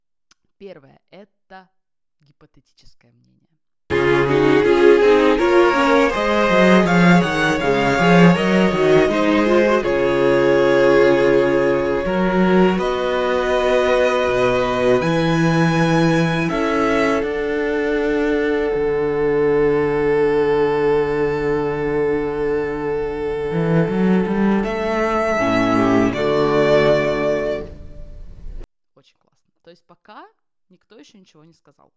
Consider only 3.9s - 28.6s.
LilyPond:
<<
  \new Staff \with { instrumentName = "violin" } { \time 4/4 \tempo 4 = 81 gis'2 cis''4 dis''4 | f''8 fis''8 f''4 dis''2 | cis''1 | dis''2. gis''4~ |
gis''4 e''4 fis''2~ | fis''1~ | fis''1 | e''2 d''2 | }
  \new Staff \with { instrumentName = "violin" } { \time 4/4 f'8 fis'8 gis'4 ais'4 c''4 | cis''2. c''4 | gis'2. ais'4 | b'1~ |
b'4 a'2.~ | a'1~ | a'1~ | a'4. g'8 fis'2 | }
  \new Staff \with { instrumentName = "viola" } { \time 4/4 cis'8 dis'8 f'8 dis'8 f'8 cis'8 gis'4~ | gis'4 gis8 gis'8 ais'8 fis'8 dis'8 f'16 fis'16 | f'2. fis'4~ | fis'2. e'4~ |
e'2 d'2~ | d'1~ | d'1~ | d'4 cis'4 a2 | }
  \new Staff \with { instrumentName = "cello" } { \time 4/4 cis4 cis'8 c'8 ais4 gis8 fis8 | f8 dis8 cis8 f8 fis8 dis8 gis4 | cis2. fis4 | b2 b,4 e4~ |
e4 cis'4 d'2 | d1~ | d2~ d8 e8 fis8 g8 | a4 a,4 d2 | }
>>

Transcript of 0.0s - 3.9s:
Первое— это гипотетическое мнение.